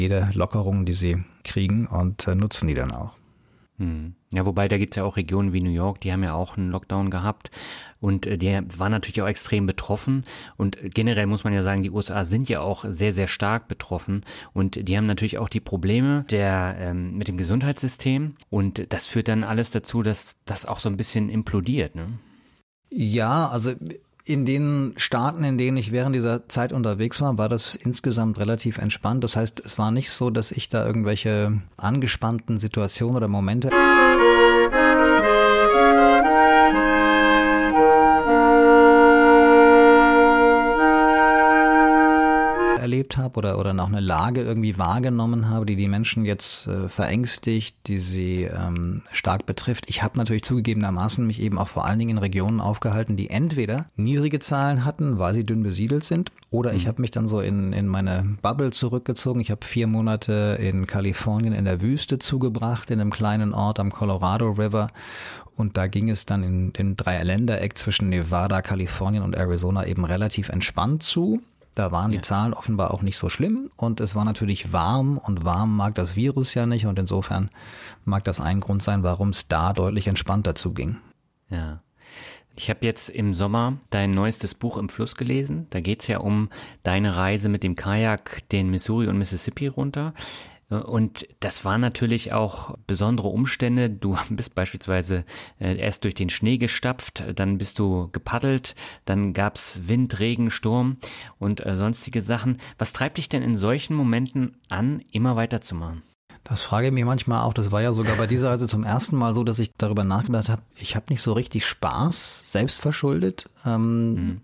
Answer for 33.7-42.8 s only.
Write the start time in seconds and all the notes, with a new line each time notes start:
33.70 C#4 F4 G#4 C#5
33.96 C4
34.17 A#3 A#4
34.71 C4 D#4 G#4 D#5
34.98 A#4
35.17 G#3 G#4 C5
35.68 C#4 C#5 F5
35.96 C5
36.19 D#4 A#4 G5
36.69 G#3 C5 G#5
37.71 D#3 A#4 G5
38.24 A#3 D4 F5
40.74 D#4 G5
42.52 F4 G#5